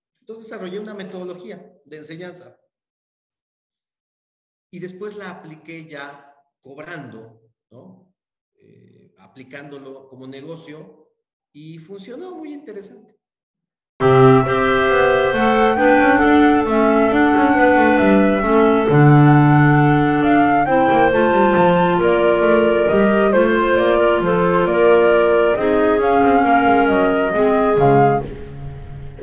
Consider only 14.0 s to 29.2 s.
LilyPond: <<
  \new Staff \with { instrumentName = "flute" } { \time 4/4 \tempo 4 = 135 e''2. fis''4 | g''4 fis''4 e''4 fis''4~ | fis''4 e''2 fis''4~ | fis''2 f''4 g''4 |
a''2 d''2 | dis''4 c''4 d''4 c''4 | d''2 dis''4 f''4~ | f''4 dis''2 f''4 | }
  \new Staff \with { instrumentName = "clarinet" } { \time 4/4 g'4 c''2. | b'4 a'2. | b'2 a'2~ | a'2. c''4~ |
c''2 ais'2~ | ais'4 c''4. ais'8 a'4 | ais'2 gis'2 | ais'2 gis'2 | }
  \new Staff \with { instrumentName = "clarinet" } { \time 4/4 c'4 g'2 a'4 | d'2 cis'4 d'4~ | d'2 cis'4 d'4~ | d'2. e'4 |
f'1 | g'4 f'2.~ | f'2 dis'4 cis'4~ | cis'2 c'4 gis4 | }
  \new Staff \with { instrumentName = "double bass" } { \time 4/4 c4 c'4 b4 a4 | b8 cis'8 d'4 a4 d'8 cis'8 | b8 a8 g4 a4 d4~ | d2 d'4 c'8 ais8 |
a8 g8 f4 ais4 a4 | g4 a4 ais4 f4 | ais2 c'4 cis'8 c'8 | ais8 gis8 fis4 gis4 cis4 | }
>>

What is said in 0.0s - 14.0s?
Entonces desarrollé una metodología de enseñanza. Y después la apliqué ya cobrando, ¿no? Eh, aplicándolo como negocio y funcionó muy interesante.